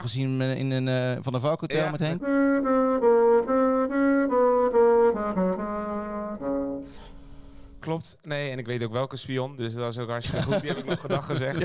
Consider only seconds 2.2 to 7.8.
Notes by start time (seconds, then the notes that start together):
2.20 C#4
2.63 C4
3.00 A#3
3.46 C4
3.88 C#4
4.28 B3
4.72 A#3
5.13 G#3
5.34 F#3
5.56 G#3
6.38 C#3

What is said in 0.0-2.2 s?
gezien in een Van der Valk Hotel ja, met dat Henk.